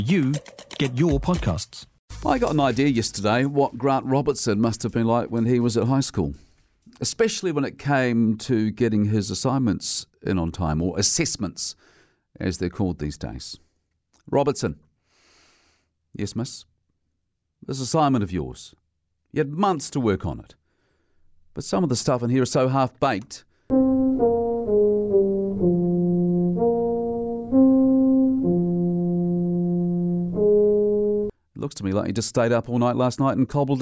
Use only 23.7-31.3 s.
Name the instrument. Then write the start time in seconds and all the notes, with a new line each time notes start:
tuba
23.70 C4
24.18 A#3
24.66 G#3
25.09 G3
25.60 F3
26.56 A#3
27.51 C4
28.43 F3
30.34 G#3